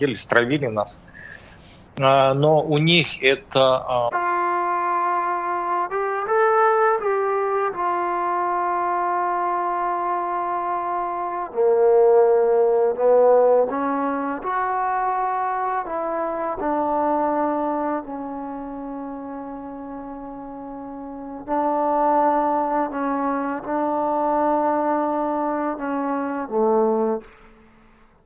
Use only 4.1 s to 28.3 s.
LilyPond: \new Staff \with { instrumentName = "trombone" } { \time 4/4 \tempo 4 = 83 f'2~ f'8 g'8 a'4 | g'4 f'2.~ | f'2~ f'16 ais4.~ ais16~ | ais16 b4 cis'4 fis'4.~ fis'16~ |
fis'16 e'4 d'2 cis'8.~ | cis'1 | d'2 cis'4 d'4~ | d'2 cis'4 a4 | }